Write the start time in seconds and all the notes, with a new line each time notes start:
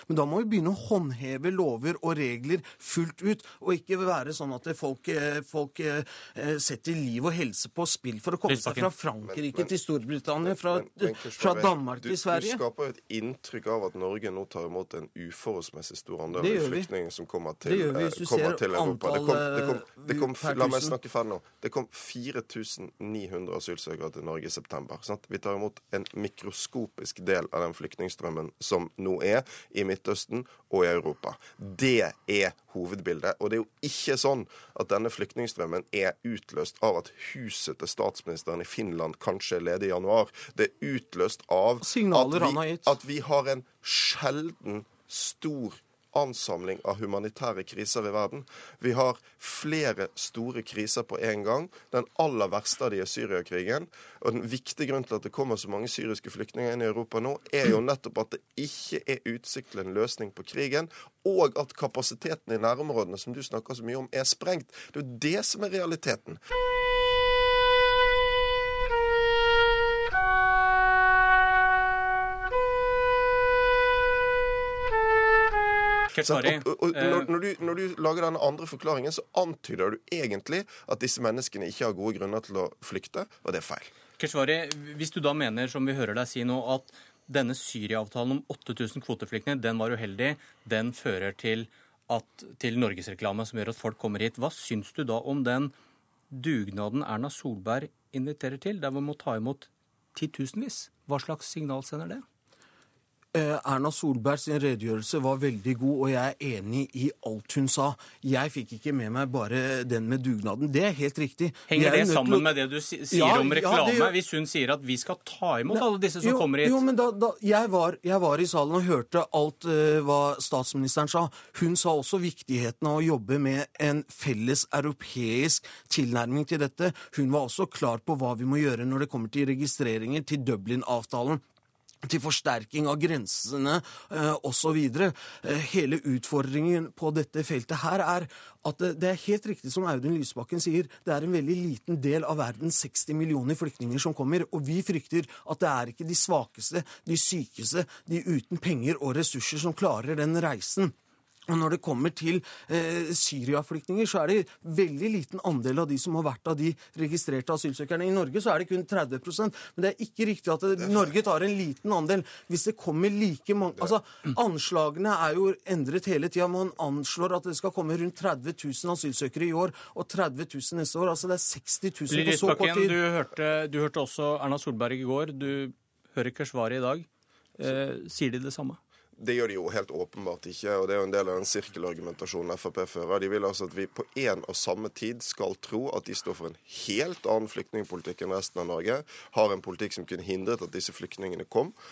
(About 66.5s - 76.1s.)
66.50 B4
68.89 A#4
70.12 F#4
72.51 B4
74.91 A4
75.51 G#4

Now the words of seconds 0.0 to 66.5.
Men da må vi begynne å håndheve lover og regler fullt ut, og ikke være sånn at folk, eh, folk eh, setter liv og helse på spill for å komme seg fra Frankrike til Storbritannia, fra, Men fra Danmark du, til Sverige. Du skaper jo et inntrykk av at Norge nå tar imot en uforholdsmessig stor andel av flyktninger som kommer Det til, gjør vi eh, kommer til Europa. Det kom, det kom, det kom, antall, eh, la meg snakke ferdig nå. Det kom 4900 asylsøkere til Norge i september. Sant? Vi tar imot en mikroskopisk del av den flyktningstrømmen som nå er i Midtøsten og i Europa. Det er hovedbildet. Og det er jo ikke sånn at denne flyktningstrømmen er utløst av at huset til statsministeren i Finland kanskje er ledig i januar. Det er utløst av at vi, at vi har en sjelden stor ansamling av humanitære kriser i verden. Vi har flere store kriser på en gang. Den aller verste av de er Syriakrigen. Og den viktige grunnen til at det kommer så mange syriske flyktninger inn i Europa nå, er jo nettopp at det ikke er utsikt til en løsning på krigen, og at kapasiteten i nærområdene, som du snakker så mye om, er sprengt. Det er jo det som er realiteten.